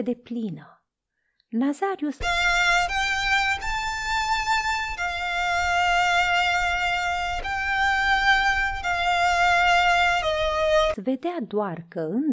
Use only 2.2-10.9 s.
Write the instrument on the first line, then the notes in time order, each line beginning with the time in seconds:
violin
2.22 F5
2.88 G5
3.61 A5
4.97 F5
7.43 G5
8.82 F5
10.22 D#5